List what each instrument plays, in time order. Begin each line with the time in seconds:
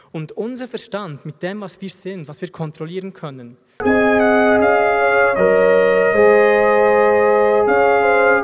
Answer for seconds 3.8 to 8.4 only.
3.80 tuba C4, trombone G#4, horn D#5, trumpet G#5
4.19 trumpet F#5
4.59 tuba C#4, trumpet F5
4.99 horn C#5
5.35 tuba F#3, trombone A#4, trumpet D#5
6.13 tuba G#3, trombone G#4, horn C5
7.67 tuba C#4, horn C#5, trumpet F5
8.01 horn C5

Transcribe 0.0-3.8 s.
Und unser Verstand, mit dem, was wir sind, was wir kontrollieren können,